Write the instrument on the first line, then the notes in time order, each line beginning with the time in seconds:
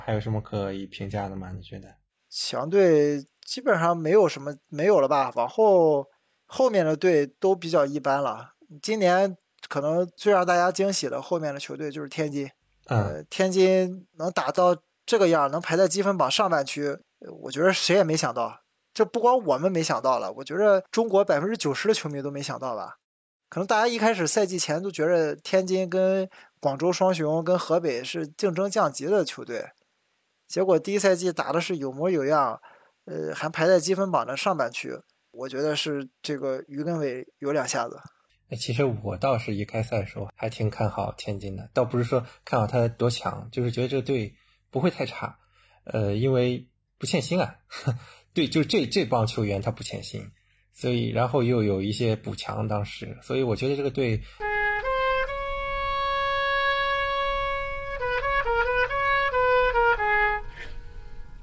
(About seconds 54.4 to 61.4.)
oboe
54.40 G#4
54.83 C5
55.27 C#5
57.99 B4
58.21 C#5
58.45 A#4
58.64 B4
58.89 C#5
59.32 B4
59.73 A#4
59.98 G#4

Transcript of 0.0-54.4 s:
还有什么可以评价的吗？你觉得？强队基本上没有什么没有了吧？往后后面的队都比较一般了。今年可能最让大家惊喜的后面的球队就是天津。呃，天津能打到这个样，能排在积分榜上半区，我觉得谁也没想到。这不光我们没想到了，我觉着中国百分之九十的球迷都没想到吧。可能大家一开始赛季前都觉着天津跟广州双雄跟河北是竞争降级的球队，结果第一赛季打的是有模有样，呃，还排在积分榜的上半区。我觉得是这个于根伟有两下子。其实我倒是一开赛的时候还挺看好天津的，倒不是说看好他多强，就是觉得这队不会太差。呃，因为不欠薪啊，对，就这这帮球员他不欠薪，所以然后又有一些补强，当时，所以我觉得这个队